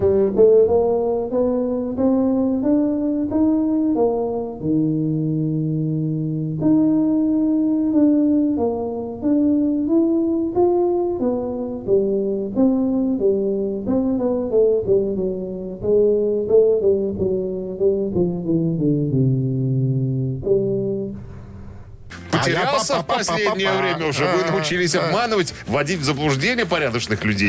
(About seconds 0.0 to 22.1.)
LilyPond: \new Staff \with { instrumentName = "tuba" } { \time 4/4 \tempo 4 = 91 g8 a8 ais4 b4 c'4 | d'4 dis'4 ais4 dis4~ | dis2 dis'2 | d'4 ais4 d'4 e'4 |
f'4 b4 g4 c'4 | g4 c'8 b8 a8 g8 fis4 | gis4 a8 g8 fis4 g8 f8 | e8 d8 c2 g4 | }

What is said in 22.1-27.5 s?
потерялся А я в последнее время уже. Вы А, научились а. обманывать, вводить в заблуждение порядочных людей.